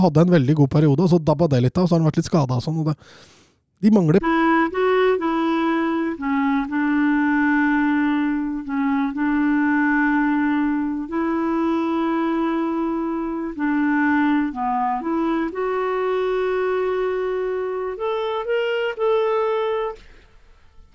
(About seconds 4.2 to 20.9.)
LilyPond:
\new Staff \with { instrumentName = "clarinet" } { \time 4/4 \tempo 4 = 122 e'4 fis'4 e'2 | cis'4 d'2.~ | d'4 cis'4 d'2~ | d'2 e'2~ |
e'2. d'4~ | d'4 b4 e'4 fis'4~ | fis'1 | a'4 ais'4 a'2 | }